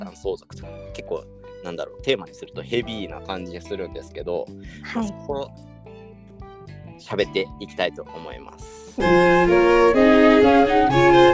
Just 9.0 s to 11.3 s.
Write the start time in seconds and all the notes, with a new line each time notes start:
9.00 F3 F4 C5 G#5
9.47 A#3 A#4 C#5
9.93 C4 D#4 G#4 D#5
10.42 C#4 F5
10.66 D#4 F#5
10.88 C#3 F4 C#5 G#5
11.12 C5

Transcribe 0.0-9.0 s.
相続とか結構なんだろうテーマにするとヘビーな感じするんですけど、まあはそこを喋っていきたいと思います。